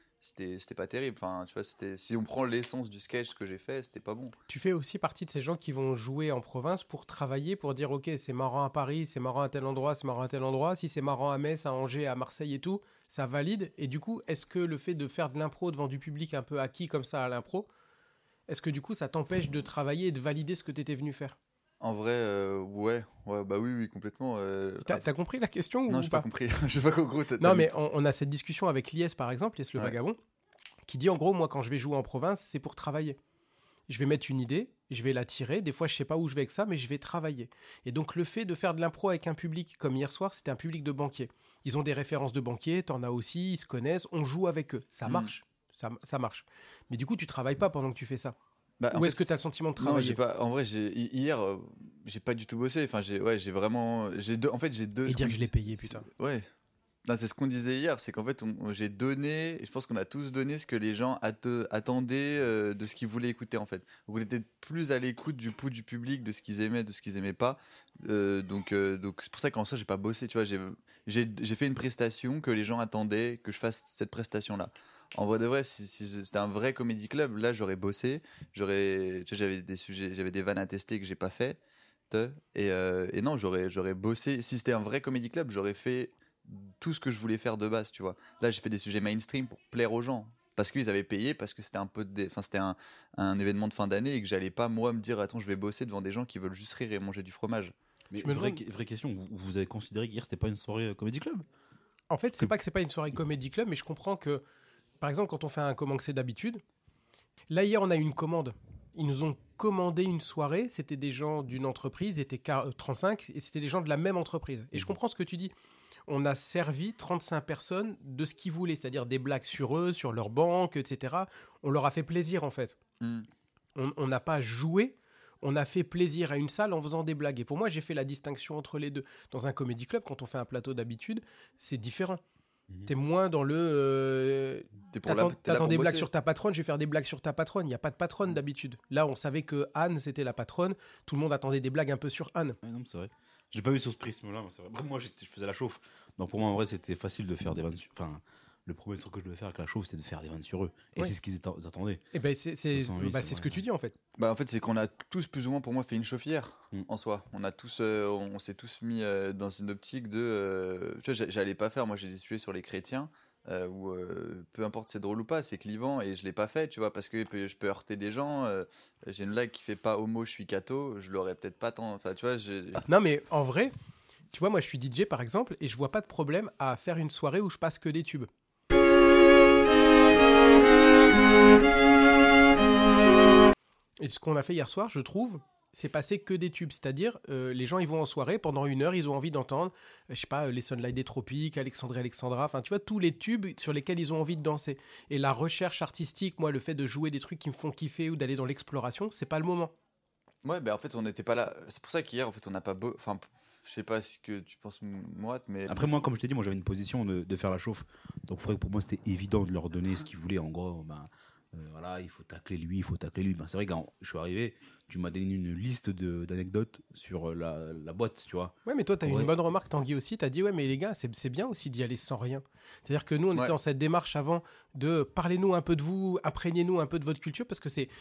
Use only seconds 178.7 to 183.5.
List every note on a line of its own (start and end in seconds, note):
178.70 179.65 C#4
178.70 179.67 F4
178.70 183.04 G#4
178.70 179.65 C#5
179.65 180.14 C4
179.65 180.16 D#4
179.65 180.62 D#5
180.15 180.61 A#3
180.15 180.64 C#4
180.61 181.09 C4
180.61 181.13 D#4
180.61 181.59 F#5
181.12 181.60 G#3
181.12 181.60 C4
181.60 182.57 C#4
181.60 182.55 F5
182.55 183.53 G#3
182.55 183.53 C4
182.55 183.52 D#5
183.04 183.53 F#4